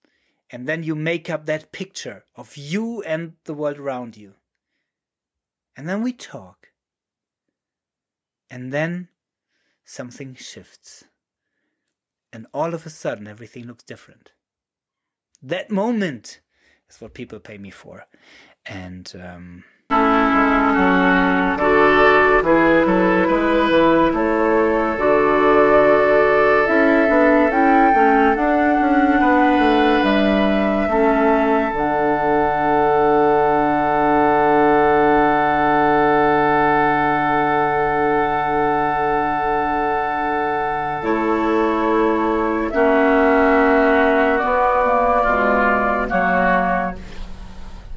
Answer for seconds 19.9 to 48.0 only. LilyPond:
<<
  \new Staff \with { instrumentName = "flute" } { \time 4/4 \tempo 4 = 71 a'2 d''4 b'4~ | b'4 cis''4 d''2 | e''4 g''4 fis''2 | e''2 fis''2~ |
fis''1~ | fis''1~ | fis''4 cis''2 e''4~ | e''4 d''2 cis''4 | }
  \new Staff \with { instrumentName = "oboe" } { \time 4/4 e'4 fis'4 a'4 gis'8 a'8 | b'4 a'2.~ | a'2. b'4~ | b'4 a'2.~ |
a'1~ | a'1~ | a'2. fis'4~ | fis'2 f'4 fis'4 | }
  \new Staff \with { instrumentName = "clarinet" } { \time 4/4 cis'2 fis'4 e'4~ | e'2 fis'2 | e'8 d'8 e'8 cis'8 d'2~ | d'4 cis'4 d'2~ |
d'1~ | d'1~ | d'4 e'2 cis'4~ | cis'4 b8 ais8 gis4 ais4 | }
  \new Staff \with { instrumentName = "bassoon" } { \time 4/4 a8 gis8 fis4 d4 e8 fis8 | gis8 e8 a4 d2 | cis'8 b8 cis'8 a8 d'8 cis'8 b8 a8 | g4 a4 d2~ |
d1~ | d1~ | d4 a2 ais4~ | ais4 b4 b,4 fis4 | }
>>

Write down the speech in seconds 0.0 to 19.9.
and then you make up that picture of you and the world around you. And then we talk. And then something shifts. And all of a sudden, everything looks different. That moment is what people pay me for. And, um,